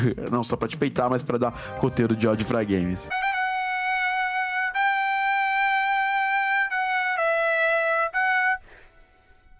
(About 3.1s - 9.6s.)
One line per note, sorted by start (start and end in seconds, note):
3.10 3.22 F#5
3.22 3.33 G5
3.33 4.73 F#5
4.73 6.70 G5
6.70 7.17 F#5
7.17 8.11 E5
8.12 8.59 F#5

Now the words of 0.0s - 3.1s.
não só pra te peitar, mas pra dar conteúdo de áudio pra games.